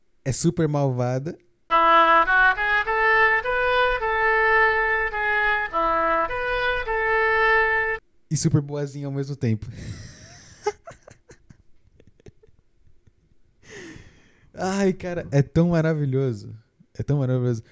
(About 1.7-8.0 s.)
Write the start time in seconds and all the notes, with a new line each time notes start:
1.70 E4
2.26 F#4
2.56 G#4
2.85 A4
3.44 B4
4.00 A4
5.11 G#4
5.72 E4
6.28 B4
6.86 A4